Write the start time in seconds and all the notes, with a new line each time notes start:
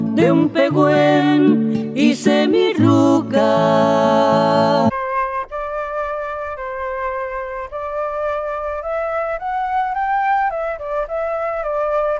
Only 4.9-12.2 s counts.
4.90 C5
5.50 D5
6.56 C5
7.70 D5
8.82 E5
9.39 F#5
9.94 G5
10.50 E5
10.79 D5
11.08 E5
11.63 D5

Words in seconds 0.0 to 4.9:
de un pegüen hice mi ruca